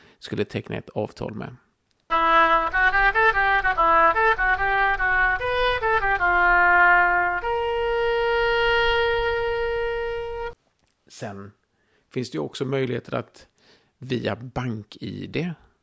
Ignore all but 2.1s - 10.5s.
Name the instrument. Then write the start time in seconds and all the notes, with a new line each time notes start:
oboe
2.10 E4
2.72 F#4
2.91 G4
3.14 A4
3.33 G4
3.62 F#4
3.76 E4
4.14 A4
4.37 F#4
4.57 G4
4.98 F#4
5.39 B4
5.81 A4
6.00 G4
6.18 F4
7.41 A#4